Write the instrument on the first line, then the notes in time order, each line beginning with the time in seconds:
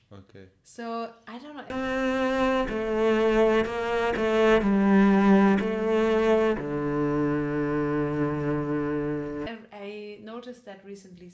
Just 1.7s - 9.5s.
cello
1.70 C4
2.69 A3
3.65 A#3
4.16 A3
4.61 G3
5.60 A3
6.57 D3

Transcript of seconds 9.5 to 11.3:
I, I noticed that recently.